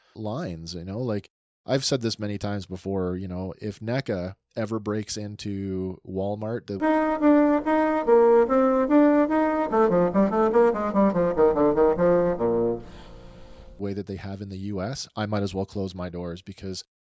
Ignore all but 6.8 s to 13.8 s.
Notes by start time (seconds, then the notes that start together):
6.80 D#4
7.20 D4
7.65 D#4
8.05 A#3
8.47 C4
8.88 D4
9.28 D#4
9.70 A3
9.89 F3
10.13 G3
10.30 A3
10.52 A#3
10.73 G#3
10.93 G3
11.13 F3
11.36 D#3
11.54 D3
11.74 D#3
11.96 F3
12.37 A#2